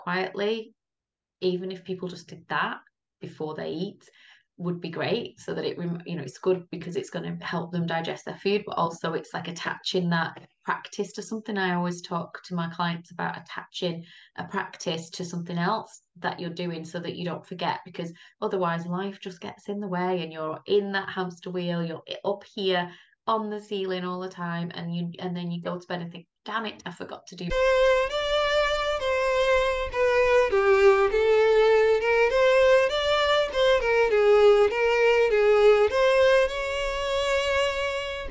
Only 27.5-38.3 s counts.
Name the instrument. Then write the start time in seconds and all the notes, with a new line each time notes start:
violin
27.50 C5
28.09 D5
28.99 C5
29.92 B4
30.50 G4
31.11 A4
32.00 A#4
32.30 C5
32.89 D5
33.52 C5
33.80 A#4
34.10 G#4
34.70 A#4
35.30 G#4
35.90 C5
36.48 C#5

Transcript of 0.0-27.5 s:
quietly even if people just did that before they eat would be great so that it you know it's good because it's going to help them digest their food but also it's like attaching that practice to something i always talk to my clients about attaching a practice to something else that you're doing so that you don't forget because otherwise life just gets in the way and you're in that hamster wheel you're up here on the ceiling all the time and you and then you go to bed and think damn it i forgot to do